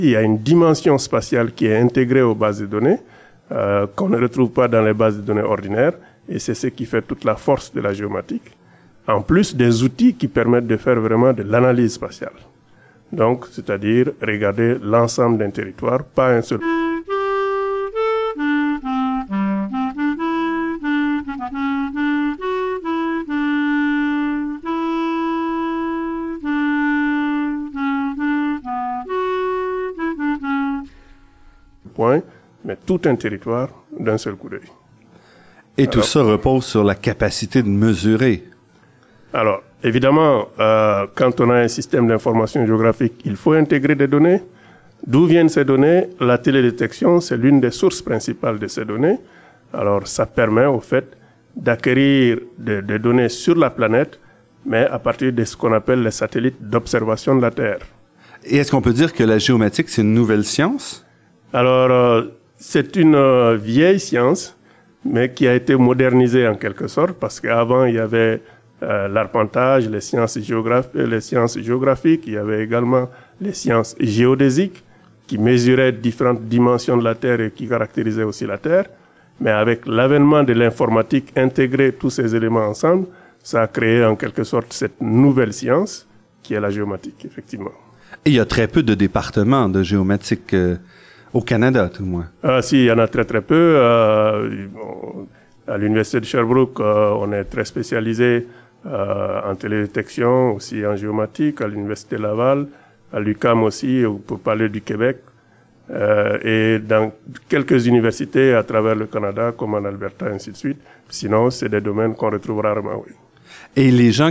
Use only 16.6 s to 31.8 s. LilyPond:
\new Staff \with { instrumentName = "clarinet" } { \time 4/4 \tempo 4 = 135 e'4 g'2 a'4 | d'4 c'4 g4 c'8 d'8 | e'4. d'4 cis'16 b16 cis'4 | d'4 fis'4 e'4 d'4~ |
d'2 e'2~ | e'2 d'2~ | d'4 cis'4 d'4 b4 | fis'2 e'8 d'8 cis'4 | }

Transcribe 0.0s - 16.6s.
il y a une dimension spatiale qui est intégrée aux bases de données, euh, qu'on ne retrouve pas dans les bases de données ordinaires, et c'est ce qui fait toute la force de la géomatique en plus des outils qui permettent de faire vraiment de l'analyse spatiale. Donc, c'est-à-dire regarder l'ensemble d'un territoire, pas un seul